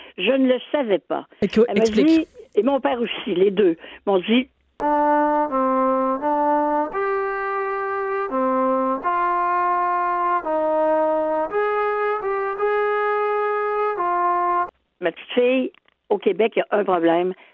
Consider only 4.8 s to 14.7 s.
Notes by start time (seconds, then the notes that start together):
4.80 D4
5.49 C4
6.20 D4
6.93 G4
8.29 C4
9.03 F4
10.43 D#4
11.50 G#4
12.21 G4
12.58 G#4
13.97 F4